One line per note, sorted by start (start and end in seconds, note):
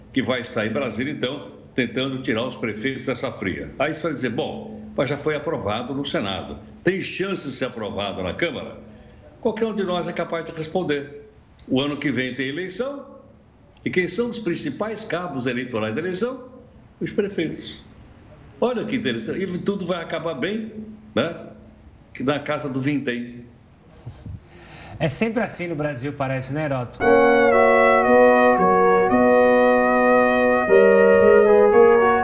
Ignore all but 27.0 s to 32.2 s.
27.00 28.06 A#3
27.00 27.52 C#4
27.00 28.04 C#5
27.00 27.51 F#5
27.51 30.68 F#4
27.51 28.03 E5
28.03 28.58 B3
28.03 28.57 B4
28.03 28.56 D#5
28.58 29.10 F#3
28.58 29.11 A#4
28.58 29.09 C#5
29.09 30.67 B3
29.09 30.68 B4
29.09 31.72 D#5
30.67 31.20 G3
30.67 31.45 A#4
30.67 31.45 C#5
31.20 31.72 G#3
31.45 31.98 G#4
31.45 31.71 B4
31.71 32.24 A#3
31.71 32.24 A#4
31.71 32.24 C#5
32.00 32.24 F#4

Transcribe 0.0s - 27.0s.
que vai estar em Brasília, então, tentando tirar os prefeitos dessa fria. Aí você vai dizer, bom, mas já foi aprovado no Senado. Tem chance de ser aprovado na Câmara? Qualquer um de nós é capaz de responder. O ano que vem tem eleição, e quem são os principais cabos eleitorais da eleição? Os prefeitos. Olha que interessante. E tudo vai acabar bem, né? Que na casa do vintém. É sempre assim no Brasil, parece, né, Heroto?